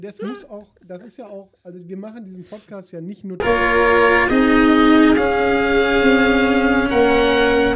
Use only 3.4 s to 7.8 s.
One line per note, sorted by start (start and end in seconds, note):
3.40 4.29 A#3
3.40 4.29 F4
3.40 4.27 A#4
3.40 4.28 C#5
4.27 5.15 C4
4.27 5.16 D#4
4.27 6.88 G#4
4.27 5.15 D#5
5.15 6.02 C#4
5.15 7.75 C#4
5.15 6.89 F5
6.02 6.89 C4
6.89 7.75 A#3
6.89 7.75 A#4
6.89 7.75 F#5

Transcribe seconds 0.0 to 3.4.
Das muss auch, das ist ja auch, also wir machen diesen Podcast ja nicht nur